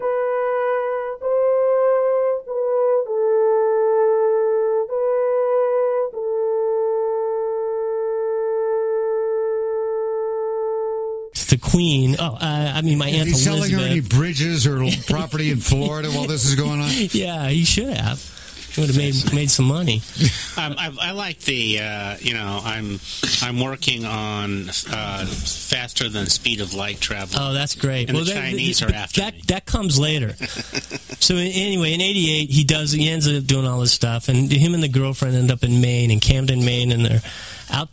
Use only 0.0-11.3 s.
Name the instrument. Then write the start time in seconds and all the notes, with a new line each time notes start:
horn
0.00 B4
1.21 C5
2.47 B4
3.06 A4
4.88 B4
6.13 A4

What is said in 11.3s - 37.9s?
the Queen. Oh, uh, I mean, my aunt. Is he selling Elizabeth. her any bridges or property in Florida while this is going on? Yeah, he should have. He would have made made some money. Um, I, I like the, uh, you know, I'm I'm working on uh, faster than speed of light travel. Oh, that's great. And the that- Chinese that- are after that. me. That comes later. so anyway, in '88, he does. He ends up doing all this stuff, and him and the girlfriend end up in Maine, in Camden, Maine, and they're out